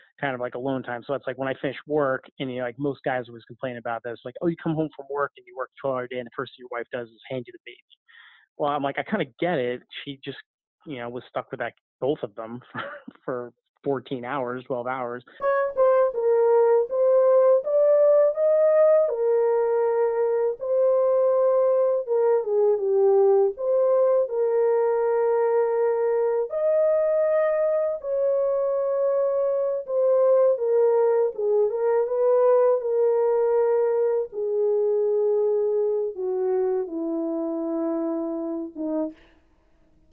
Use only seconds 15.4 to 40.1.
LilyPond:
\new Staff \with { instrumentName = "horn" } { \time 4/4 \tempo 4 = 81 cis''8 c''8 ais'4 c''4 d''4 | dis''4 ais'2 c''4~ | c''4 ais'8 gis'8 g'4 c''4 | ais'2. dis''4~ |
dis''4 cis''2~ cis''8 c''8~ | c''8 ais'4 gis'8 ais'8 b'4 ais'8~ | ais'4. gis'2~ gis'8 | fis'4 e'2~ e'8 dis'8 | }